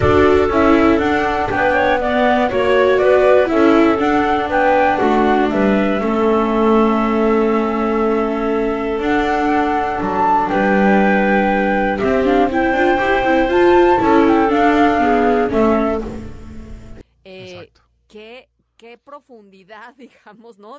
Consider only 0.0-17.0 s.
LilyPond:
<<
  \new Staff \with { instrumentName = "flute" } { \time 4/4 \tempo 4 = 120 d''4 e''4 fis''4 g''4 | fis''4 cis''4 d''4 e''4 | fis''4 g''4 fis''4 e''4~ | e''1~ |
e''2 fis''2 | a''4 g''2. | e''8 f''8 g''2 a''4~ | a''8 g''8 f''2 e''4 | }
  \new Staff \with { instrumentName = "clarinet" } { \time 4/4 a'2. b'8 cis''8 | d''4 cis''4 b'4 a'4~ | a'4 b'4 fis'4 b'4 | a'1~ |
a'1~ | a'4 b'2. | g'4 c''2. | a'2 gis'4 a'4 | }
  \new Staff \with { instrumentName = "viola" } { \time 4/4 fis'4 e'4 d'2 | b4 fis'2 e'4 | d'1 | cis'1~ |
cis'2 d'2~ | d'1 | c'8 d'8 e'8 f'8 g'8 e'8 f'4 | e'4 d'4 b4 cis'4 | }
  \new Staff \with { instrumentName = "double bass" } { \time 4/4 d'4 cis'4 d'4 b4~ | b4 ais4 b4 cis'4 | d'4 b4 a4 g4 | a1~ |
a2 d'2 | fis4 g2. | c'4. d'8 e'8 c'8 f'4 | cis'4 d'2 a4 | }
>>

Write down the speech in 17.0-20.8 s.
Eh, Exacto. qué, qué profundidad, digamos, ¿no?